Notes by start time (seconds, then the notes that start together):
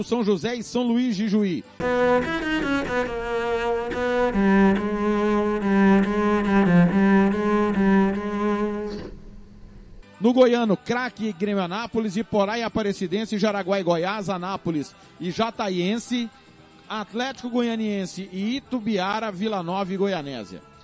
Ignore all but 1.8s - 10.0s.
1.80 B3
2.24 E4
2.42 D#4
2.62 C#4
2.88 B3
3.06 A#3
3.93 B3
4.33 G3
4.77 G#3
5.61 G3
6.04 G#3
6.45 G3
6.66 F3
6.91 G3
7.31 G#3
7.75 G3
8.13 G#3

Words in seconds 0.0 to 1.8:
São José e São Luís de Juí.